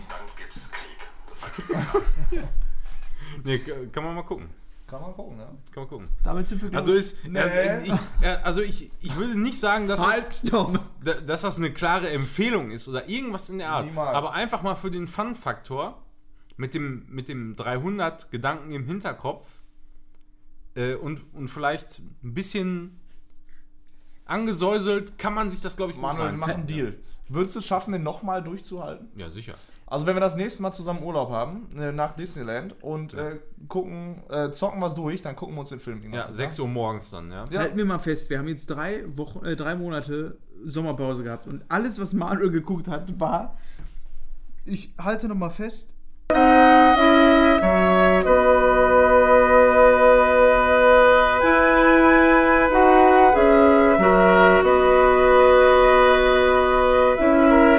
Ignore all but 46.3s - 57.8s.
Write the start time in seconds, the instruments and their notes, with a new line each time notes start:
46.30 bassoon C4, clarinet D#4, oboe D#5, flute F#5
46.94 bassoon C#4, clarinet E4, flute E5
47.60 bassoon F#3, clarinet F#4, oboe C#5
48.22 bassoon B3, oboe B4, flute D#5
51.40 bassoon E4, clarinet E4, flute G#5
52.69 bassoon D#4, clarinet F#4, flute F#5
53.31 bassoon C#4, clarinet G#4, flute E5
53.98 bassoon F#3, clarinet F#4, oboe A#4
54.62 bassoon B3, oboe B4, flute D#5
57.16 bassoon C#4, clarinet E4, flute E5
57.50 oboe A#4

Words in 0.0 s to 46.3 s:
Dann gibt's. Nee, kann man mal gucken. Kann man gucken, ne? Kann man gucken. Damit sind wir Also ist, Nee. äh, ich, äh, also ich, ich würde nicht sagen, dass, Halt, das, dass das eine klare Empfehlung ist oder irgendwas in der Art. Niemals. Aber einfach mal für den Fun-Faktor mit dem, mit dem 300 Gedanken im Hinterkopf äh, und, und vielleicht ein bisschen angesäuselt, kann man sich das, glaube ich, Manuel, wir machen einen Deal. Würdest du es schaffen, den nochmal durchzuhalten? Ja, sicher. Also wenn wir das nächste Mal zusammen Urlaub haben, äh, nach Disneyland und äh, gucken, äh, zocken was durch, dann gucken wir uns den Film irgendwann Ja, an, 6 Uhr morgens dann, ja. Ja. Halten wir mal fest, wir haben jetzt drei Wochen, äh, drei Monate Sommerpause gehabt und alles, was Manuel geguckt hat, war. Ich halte noch mal fest.